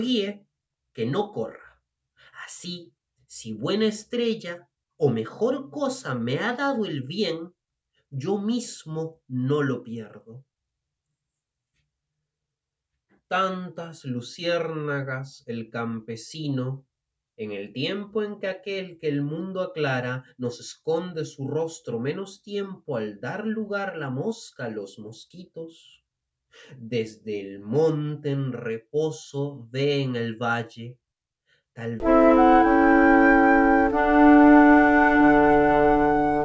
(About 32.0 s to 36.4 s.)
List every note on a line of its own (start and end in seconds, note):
32.00 32.64 C4
32.00 33.92 E4
32.00 36.45 A4
32.00 32.34 E5
32.36 32.63 F#5
32.63 33.91 C#4
32.63 33.90 G5
33.91 35.19 D4
33.91 36.45 D4
33.91 36.45 F#5
35.19 36.45 D3